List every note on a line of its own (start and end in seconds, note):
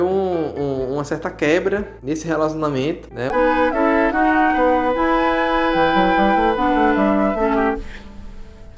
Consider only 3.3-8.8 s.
3.30 3.72 B3
3.30 3.72 D#4
3.30 3.72 B4
3.30 3.71 G#5
3.71 4.11 C#4
3.71 4.13 E4
3.71 4.13 A4
3.71 4.11 E5
4.11 4.52 D#4
4.11 4.93 D#4
4.11 4.53 F#4
4.11 4.92 F#5
4.53 4.95 B3
4.53 7.37 B4
4.93 6.55 E4
4.93 5.74 E4
4.93 5.73 G#5
5.73 5.94 E3
5.73 6.54 G5
5.94 6.14 F#3
6.16 6.35 G3
6.35 6.56 A3
6.55 6.74 B3
6.55 7.36 D4
6.55 6.94 F#5
6.74 6.94 A3
6.94 7.34 G3
6.94 7.75 E5
7.34 7.74 A3
7.34 7.77 C#4
7.40 7.55 A4
7.55 7.75 G4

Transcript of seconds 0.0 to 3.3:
um, um, uma certa quebra nesse relacionamento, né?